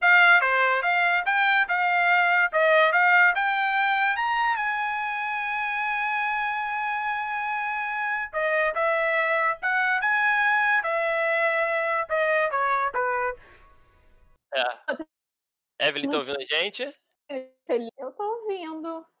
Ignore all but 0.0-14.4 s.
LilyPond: \new Staff \with { instrumentName = "trumpet" } { \time 4/4 \tempo 4 = 144 f''4 c''4 f''4 g''4 | f''2 dis''4 f''4 | g''2 ais''4 gis''4~ | gis''1~ |
gis''1 | dis''4 e''2 fis''4 | gis''2 e''2~ | e''4 dis''4 cis''4 b'4 | }